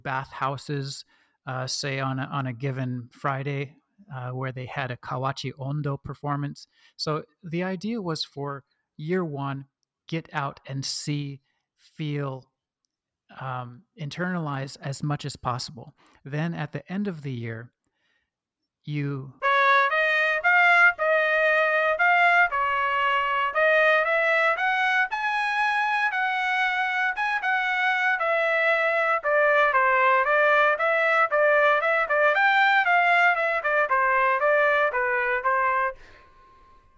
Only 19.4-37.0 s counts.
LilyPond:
\new Staff \with { instrumentName = "trumpet" } { \time 4/4 \tempo 4 = 116 cis''4 dis''4 f''4 dis''4~ | dis''4 f''4 cis''2 | dis''4 e''4 fis''4 gis''4~ | gis''4 fis''2 gis''8 fis''8~ |
fis''4 e''2 d''4 | c''4 d''4 e''4 d''4 | e''8 d''8 g''4 f''4 e''8 d''8 | c''4 d''4 b'4 c''4 | }